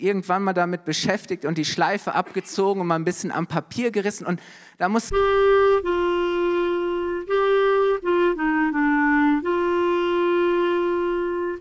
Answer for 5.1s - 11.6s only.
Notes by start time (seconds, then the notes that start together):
5.11 G4
5.82 F4
7.27 G4
8.02 F4
8.35 D#4
8.71 D4
9.42 F4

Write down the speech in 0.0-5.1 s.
irgendwann mal damit beschäftigt und die Schleife abgezogen und mal ein bisschen am Papier gerissen. Und da musste